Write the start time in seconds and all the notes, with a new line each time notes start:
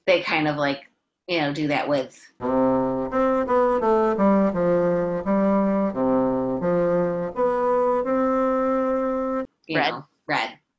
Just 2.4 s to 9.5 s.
2.40 C3
3.10 C4
3.46 B3
3.80 A3
4.16 G3
4.53 F3
5.24 G3
5.93 C3
6.60 F3
7.35 B3
8.04 C4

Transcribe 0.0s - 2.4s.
they kind of like you know do that with